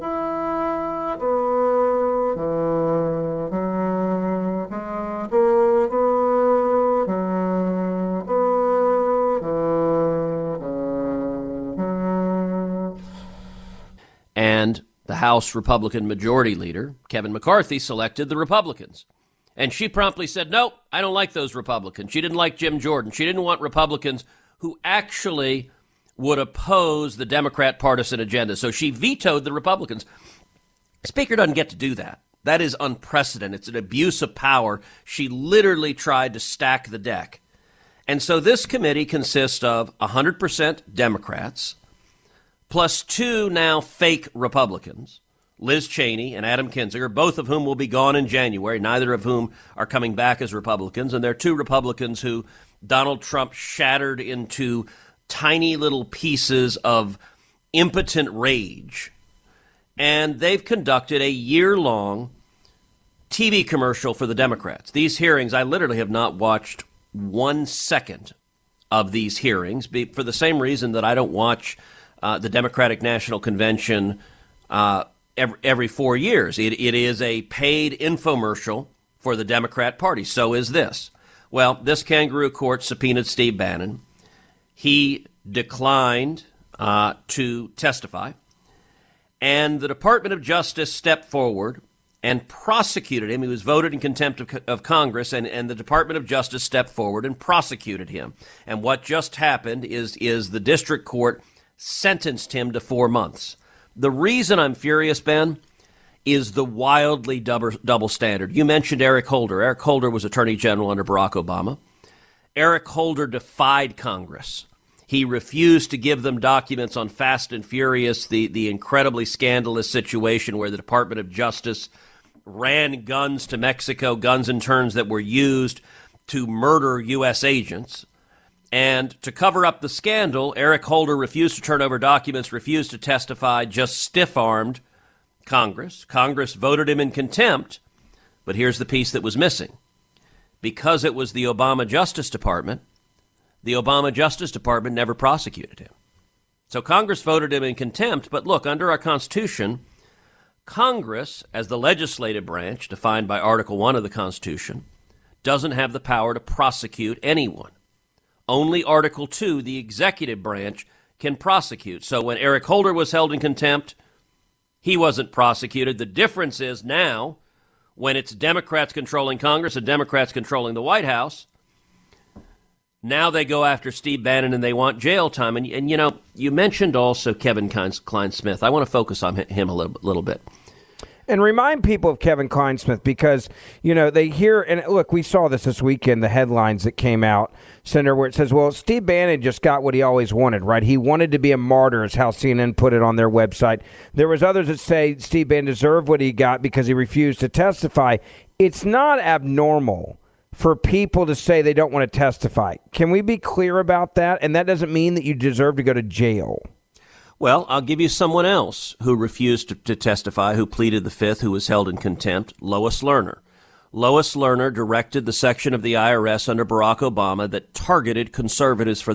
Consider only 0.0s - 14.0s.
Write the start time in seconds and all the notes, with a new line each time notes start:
0.00 E4
1.18 B3
2.35 E3
3.50 F#3
4.70 G#3
5.30 A#3
5.89 B3
7.06 F#3
8.26 B3
9.41 E3
10.59 C#3
11.76 F#3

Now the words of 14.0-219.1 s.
and the House Republican majority leader, Kevin McCarthy, selected the Republicans. And she promptly said, Nope, I don't like those Republicans. She didn't like Jim Jordan. She didn't want Republicans who actually would oppose the Democrat partisan agenda. So she vetoed the Republicans. Speaker doesn't get to do that. That is unprecedented. It's an abuse of power. She literally tried to stack the deck. And so this committee consists of 100% Democrats plus two now fake Republicans Liz Cheney and Adam Kinzinger, both of whom will be gone in January, neither of whom are coming back as Republicans. And they're two Republicans who Donald Trump shattered into tiny little pieces of impotent rage. And they've conducted a year long TV commercial for the Democrats. These hearings, I literally have not watched one second of these hearings for the same reason that I don't watch uh, the Democratic National Convention. Uh, every, every four years. It, it is a paid infomercial for the Democrat Party. So is this. Well, this kangaroo court subpoenaed Steve Bannon. He declined uh, to testify. And the Department of Justice stepped forward and prosecuted him. He was voted in contempt of, of, Congress, and, and the Department of Justice stepped forward and prosecuted him. And what just happened is, is the district court sentenced him to four months. The reason I'm furious, Ben, is the wildly double, double standard. You mentioned Eric Holder. Eric Holder was Attorney General under Barack Obama. Eric Holder defied Congress. He refused to give them documents on Fast and Furious, the, the incredibly scandalous situation where the Department of Justice ran guns to Mexico, guns and turns that were used to murder U.S. agents. And to cover up the scandal, Eric Holder refused to turn over documents, refused to testify, just stiff armed Congress. Congress voted him in contempt, but here's the piece that was missing. Because it was the Obama Justice Department, the Obama Justice Department never prosecuted him. So Congress voted him in contempt, but look, under our Constitution, Congress, as the legislative branch defined by Article 1 of the Constitution, doesn't have the power to prosecute anyone. Only Article 2, the executive branch, can prosecute. So when Eric Holder was held in contempt, he wasn't prosecuted. The difference is now, when it's Democrats controlling Congress and Democrats controlling the White House, now they go after Steve Bannon and they want jail time. And, and you know, you mentioned also Kevin Clinesmith. I want to focus on him a little, little bit and remind people of Kevin Clinesmith because you know they hear and look, we saw this this weekend. The headlines that came out, Senator, where it says, "Well, Steve Bannon just got what he always wanted, right? He wanted to be a martyr," is how CNN put it on their website. There was others that say Steve Bannon deserved what he got because he refused to testify. It's not abnormal for people to say they don't want to testify. Can we be clear about that? And that doesn't mean that you deserve to go to jail. Well, I'll give you someone else who refused to, to, testify, who pleaded the fifth, who was held in contempt Lois Lerner. Lois Lerner directed the section of the IRS under Barack Obama that targeted conservatives for